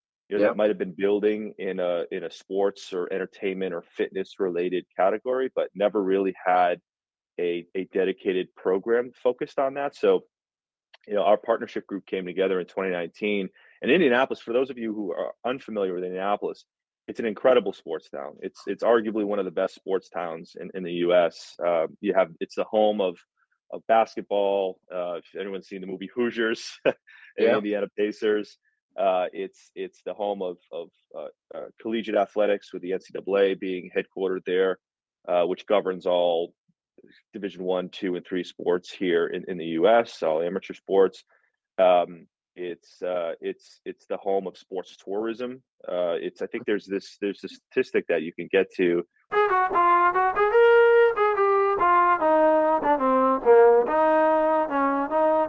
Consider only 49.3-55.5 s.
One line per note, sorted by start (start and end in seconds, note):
49.32 49.49 G#4
49.49 49.70 F#4
49.74 50.14 F4
50.14 50.34 F#4
50.36 50.51 G#4
50.51 51.13 A#4
51.16 51.36 G#4
51.36 51.77 G4
51.79 52.20 F4
52.20 52.82 D#4
52.83 52.98 D4
52.98 53.40 C4
53.45 53.86 A#3
53.87 54.68 D#4
54.68 55.09 C#4
55.09 55.49 D#4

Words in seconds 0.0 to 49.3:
you know, yep. that might have been building in a in a sports or entertainment or fitness related category, but never really had a a dedicated program focused on that. So, you know, our partnership group came together in 2019. And Indianapolis, for those of you who are unfamiliar with Indianapolis, it's an incredible sports town. It's it's arguably one of the best sports towns in, in the U.S. Uh, you have it's the home of of basketball. Uh, if anyone's seen the movie Hoosiers and yeah. Indiana Pacers, uh, it's it's the home of of uh, uh collegiate athletics, with the NCAA being headquartered there, uh, which governs all Division One, Two, and Three sports here in, in the U.S. All amateur sports. Um, it's uh, it's it's the home of sports tourism. it's I think there's this there's a statistic that you can get to